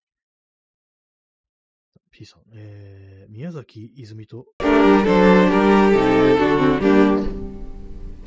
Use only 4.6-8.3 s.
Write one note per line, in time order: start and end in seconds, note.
4.60 4.84 A3
4.60 5.02 D4
4.60 5.04 G4
4.60 5.06 A#4
4.84 5.06 G3
5.02 5.51 F#3
5.02 5.92 D4
5.02 5.46 A4
5.02 5.50 C5
5.48 5.94 G3
5.48 6.36 G4
5.48 5.91 A#4
5.91 6.38 C3
5.91 6.38 D#4
5.91 6.78 A4
6.38 6.79 D3
6.38 6.57 D4
6.38 6.81 F#4
6.57 6.79 C4
6.79 7.23 G3
6.79 7.26 A#3
6.79 7.25 D4
6.79 7.23 G4